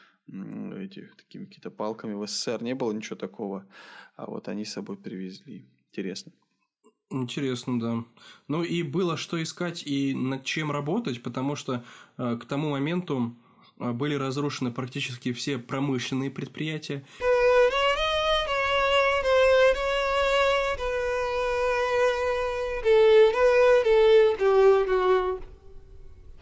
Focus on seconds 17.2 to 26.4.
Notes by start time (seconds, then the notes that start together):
17.20 B4
17.70 C#5
17.95 D#5
18.47 C#5
19.23 C5
19.74 C#5
20.77 B4
22.83 A4
23.33 B4
23.83 A4
24.38 G4
24.86 F#4